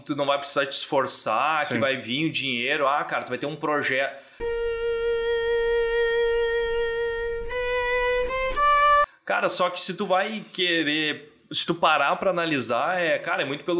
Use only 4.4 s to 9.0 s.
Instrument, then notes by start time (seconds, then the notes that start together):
viola
4.40 A#4
7.50 B4
8.28 C5
8.55 D5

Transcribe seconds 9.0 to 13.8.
Cara, só que se tu vai querer, se tu parar pra analisar, é, cara, é muito pelo